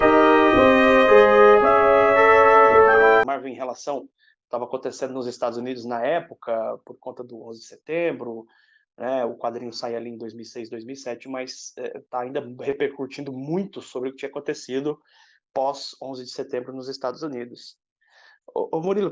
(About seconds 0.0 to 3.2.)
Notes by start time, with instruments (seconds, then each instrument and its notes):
0.00 tuba D#4, trombone G4, horn A#4, trumpet D#5
0.54 tuba C4, horn C5
1.07 tuba G#3, trombone G#4
1.61 tuba C#4, horn C#5, trumpet E5
2.16 trombone A4
2.71 tuba A3
2.86 trumpet G5
2.98 trombone E4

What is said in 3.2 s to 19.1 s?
Marvel em relação estava acontecendo nos Estados Unidos na época, por conta do 11 de setembro, né, o quadrinho sai ali em 2006, 2007, mas está é, ainda repercutindo muito sobre o que tinha acontecido pós 11 de setembro nos Estados Unidos. Ô, ô Murilo,